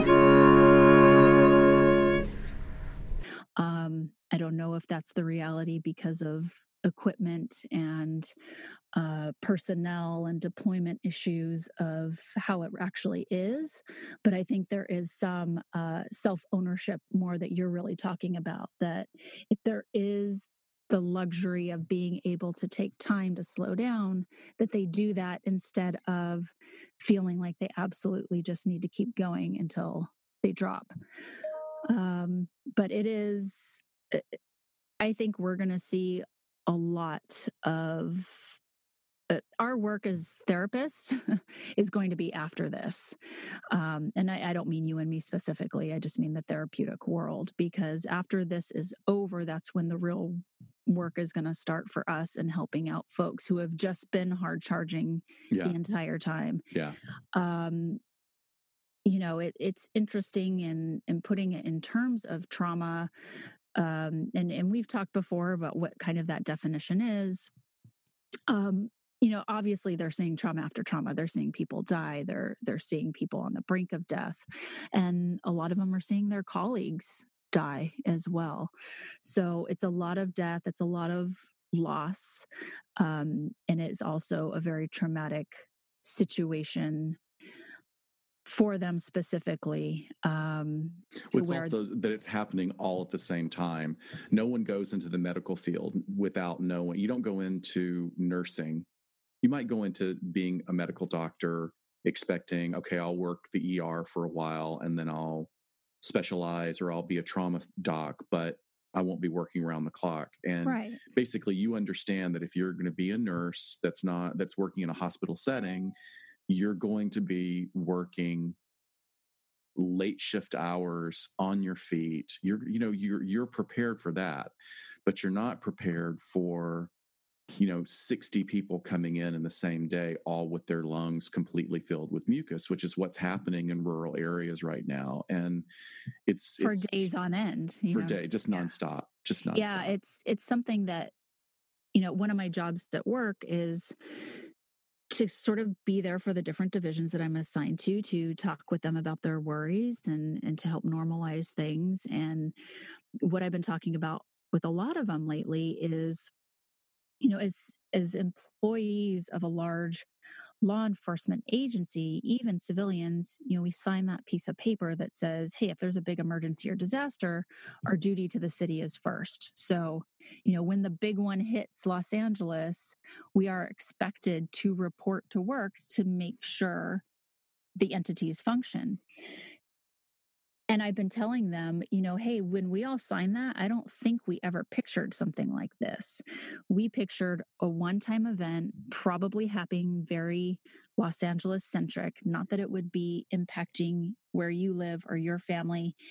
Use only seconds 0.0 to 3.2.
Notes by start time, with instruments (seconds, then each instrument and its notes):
0.00 cello C#3, clarinet G#3 F4, violin C#5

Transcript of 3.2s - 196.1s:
Um, I don't know if that's the reality because of equipment and uh, personnel and deployment issues of how it actually is. But I think there is some uh, self ownership more that you're really talking about. That if there is the luxury of being able to take time to slow down, that they do that instead of feeling like they absolutely just need to keep going until they drop. Um, but it is, eh, I think we're going to see a lot of uh, our work as therapists is going to be after this. Um, and I, I, don't mean you and me specifically, I just mean the therapeutic world, because after this is over, that's when the real work is going to start for us and helping out folks who have just been hard charging yeah. the entire time. Yeah. Um, you know, it, it's interesting in, in putting it in terms of trauma um, and and we've talked before about what kind of that definition is. Um, you know, obviously they're seeing trauma after trauma. They're seeing people die. They're they're seeing people on the brink of death, and a lot of them are seeing their colleagues die as well. So it's a lot of death. It's a lot of loss, um, and it's also a very traumatic situation for them specifically. Um, it's also that it's happening all at the same time. No one goes into the medical field without knowing. You don't go into nursing. You might go into being a medical doctor expecting, okay, I'll work the ER for a while and then I'll specialize or I'll be a trauma doc, but I won't be working around the clock. And right. basically, you understand that if you're going to be a nurse that's not that's working in a hospital setting, you're going to be working late shift hours on your feet you're you know you're you're prepared for that but you're not prepared for you know 60 people coming in in the same day all with their lungs completely filled with mucus which is what's happening in rural areas right now and it's for it's, days on end for know? day just nonstop yeah. just nonstop yeah it's it's something that you know one of my jobs at work is to sort of be there for the different divisions that I'm assigned to to talk with them about their worries and and to help normalize things and what I've been talking about with a lot of them lately is you know as as employees of a large law enforcement agency, even civilians, you know, we sign that piece of paper that says, hey, if there's a big emergency or disaster, our duty to the city is first. So, you know, when the big one hits Los Angeles, we are expected to report to work to make sure the entities function. And I've been telling them, you know, hey, when we all signed that, I don't think we ever pictured something like this. We pictured a one time event, probably happening very Los Angeles centric, not that it would be impacting where you live or your family,